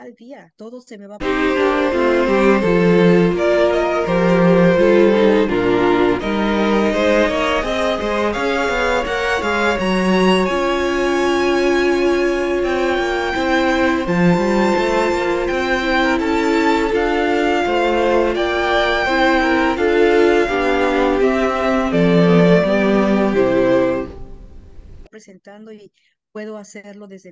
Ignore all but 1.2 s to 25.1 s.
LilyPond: <<
  \new Staff \with { instrumentName = "violin" } { \time 4/4 \tempo 4 = 84 c''2. d''8 dis''8 | c''2 ais'4 dis''4~ | dis''2 f''4 fis''8 f''8 | ais''4 gis''2. |
g''2 a''2 | g''4 a''4 f''2 | g''2 f''2 | e''4 d''2 c''4 | }
  \new Staff \with { instrumentName = "violin" } { \time 4/4 g'4 f'8 g'8 a'4 ais'4~ | ais'4 a'4 f'4 ais'4 | c''8 cis''8 dis''8 c''8 cis''2~ | cis''1~ |
cis''4 c''2.~ | c''8. ais'16 a'2 c''4 | d''4 c''8 ais'8 a'4 g'4~ | g'4 a'4 g'2 | }
  \new Staff \with { instrumentName = "viola" } { \time 4/4 dis'8 d'8 c'4 f'2 | g'4 f'8 dis'8 d'4 dis'4~ | dis'4 gis'2 ais'8 gis'8 | fis'4 f'2.~ |
f'4 e'4 f'2~ | f'8 e'4. f'2~ | f'4 e'4 f'4 d'4 | c'4. b16 a16 b4 e'4 | }
  \new Staff \with { instrumentName = "cello" } { \time 4/4 c'8 ais8 a8 g8 f4 ais4 | f4 g4 ais,4 g4 | gis8 ais8 c'8 gis8 cis'8 b8 ais8 gis8 | fis4 cis'2. |
c'8 ais8 c'4 f8 g8 a8 ais8 | c'4 cis'4 d'4 a4 | ais4 c'4 d'4 b4 | c'4 f4 g4 c4 | }
>>